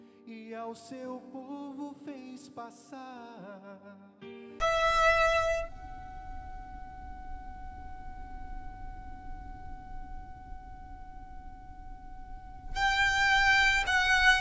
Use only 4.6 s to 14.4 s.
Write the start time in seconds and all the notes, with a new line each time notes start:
4.60 E5
5.68 F#5
12.75 G5
13.86 F#5